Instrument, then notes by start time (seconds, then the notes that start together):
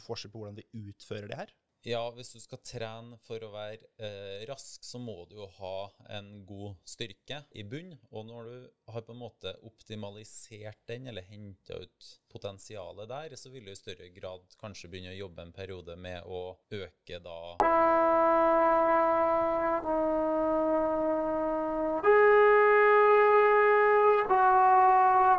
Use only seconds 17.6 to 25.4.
trombone
17.60 E4
19.82 D#4
22.03 G#4
24.28 F#4